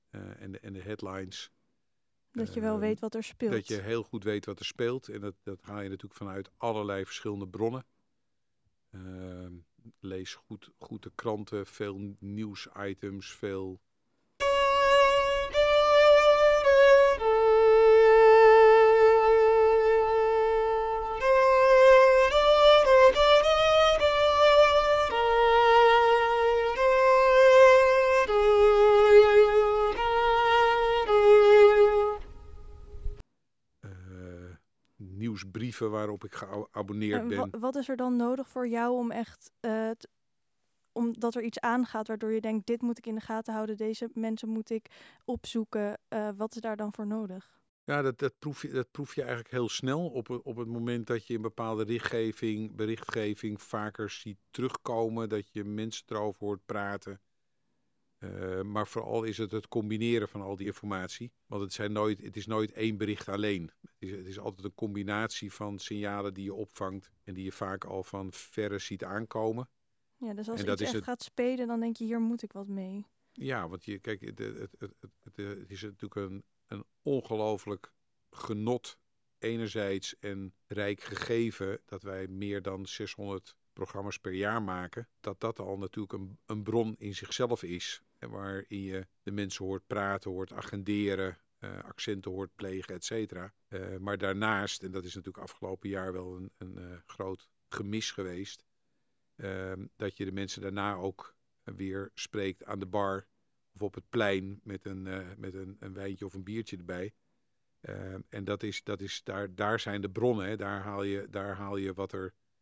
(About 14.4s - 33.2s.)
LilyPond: \new Staff \with { instrumentName = "violin" } { \time 4/4 \tempo 4 = 108 cis''2 d''2 | cis''4 a'2.~ | a'1~ | a'16 c''2 d''4 c''8 d''16~ |
d''16 dis''4 d''2 ais'8.~ | ais'2~ ais'16 c''4.~ c''16~ | c''4 gis'2. | ais'2 gis'2 | }